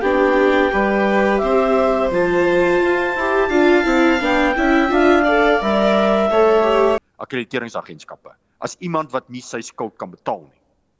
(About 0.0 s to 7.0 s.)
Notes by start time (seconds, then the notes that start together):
0.00 B3 D4 G4 G5
0.71 G3 G4 B4
1.37 C4 C5 E5
2.10 F3 F4 A5
2.83 F4
3.15 E4 G4
3.48 D4 F4 F5
3.84 C4 E4
4.20 B3 D4 G5
4.55 C#4 E4 E5
4.88 D4 F4 F5
5.23 A4 D5
5.61 G3 A#4 E5
6.29 A3 A4 C#5
6.62 G4